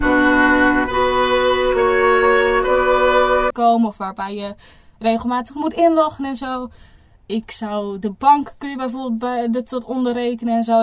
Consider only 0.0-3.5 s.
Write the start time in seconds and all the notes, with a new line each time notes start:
0.00 B2 D4 F#4 B4
0.87 B3 F#4 B4
1.74 A#3 C#5
2.63 B3 B4 D5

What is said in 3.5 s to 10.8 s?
komen, of waarbij je regelmatig moet inloggen en zo. Ik zou de bank kun je bijvoorbeeld bij de tot onderrekenen en zo.